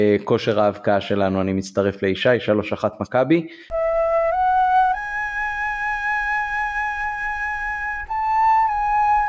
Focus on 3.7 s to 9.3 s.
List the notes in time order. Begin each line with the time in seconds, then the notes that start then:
3.70 E5
4.31 F#5
4.93 G#5
8.08 A5
8.67 G#5